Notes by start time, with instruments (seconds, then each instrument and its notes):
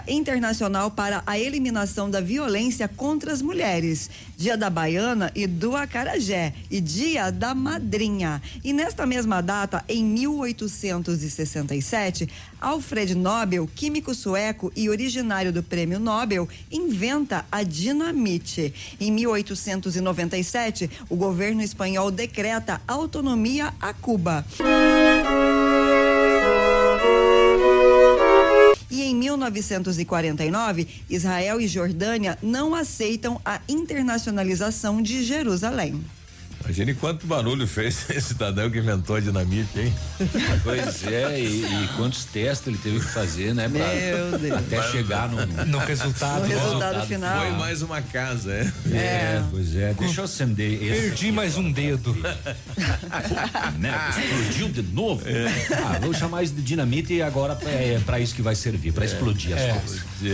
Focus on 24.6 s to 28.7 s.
24.60 bassoon C4, viola D#4, violin D#5 G#5
25.22 bassoon C#4, viola G#4, violin C#5 E5
26.41 bassoon G#3, violin B4
26.98 bassoon A#3, viola F#4, violin C#5
27.58 bassoon B3, violin B4 D#5
28.16 bassoon E4, viola G4, violin A#4 C#5
28.48 viola G#4, violin G#4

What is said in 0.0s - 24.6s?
Internacional para a Eliminação da Violência contra as Mulheres, Dia da Baiana e do Acarajé e Dia da Madrinha. E nesta mesma data, em 1867, Alfred Nobel, químico sueco e originário do Prêmio Nobel, inventa a dinamite. Em 1897, o governo espanhol decreta autonomia a Cuba.